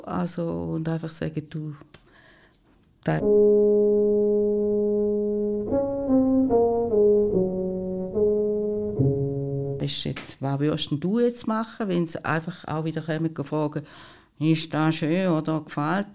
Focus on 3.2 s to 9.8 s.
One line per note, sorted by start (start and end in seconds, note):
3.20 5.67 G#3
5.70 6.07 C#4
6.07 6.48 C4
6.50 6.89 A#3
6.89 7.30 G#3
7.32 8.13 F#3
8.13 8.95 G#3
8.98 9.80 C#3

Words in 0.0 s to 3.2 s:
Also, und einfach sagen, du, da